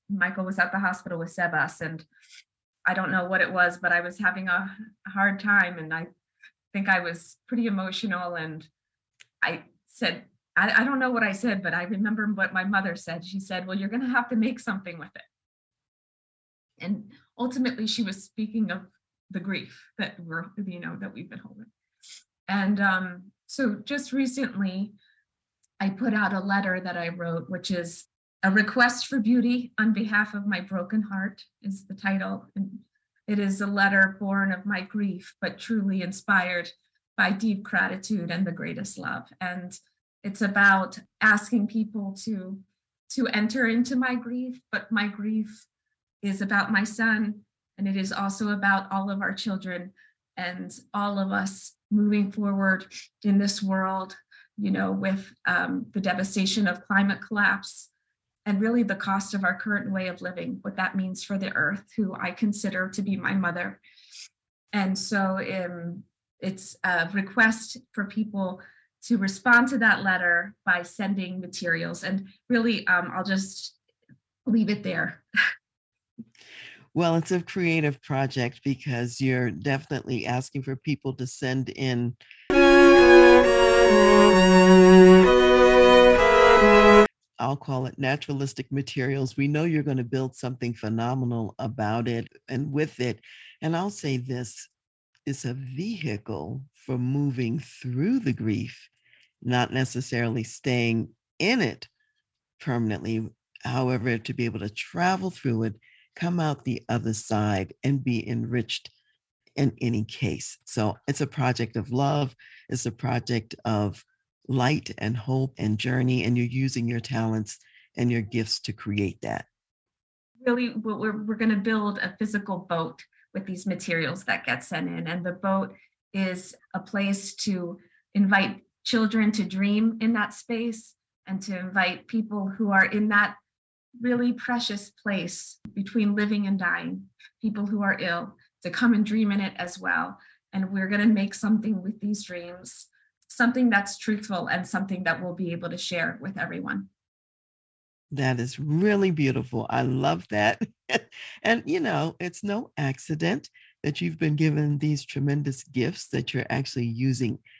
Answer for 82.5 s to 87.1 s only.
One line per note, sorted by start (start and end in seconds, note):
82.50 82.95 C#4
82.50 83.41 F4
82.50 85.24 C#5
82.50 83.44 G#5
82.99 83.44 B3
83.41 83.89 A#3
83.41 86.13 F#4
83.41 85.24 A#5
83.89 84.32 G#3
84.32 85.23 F#3
85.24 86.15 B3
85.24 87.05 B4
85.24 86.15 D#5
86.16 86.60 A#3
86.16 87.06 G#4
86.16 87.06 E5
86.60 87.05 G#3